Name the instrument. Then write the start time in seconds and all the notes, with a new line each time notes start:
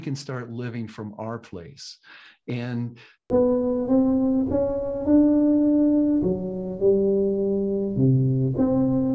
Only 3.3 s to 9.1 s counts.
tuba
3.30 B3
3.88 C4
4.49 C#4
5.05 D4
6.22 F#3
6.79 G3
7.96 C3
8.57 C4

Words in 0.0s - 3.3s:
can start living from our place. And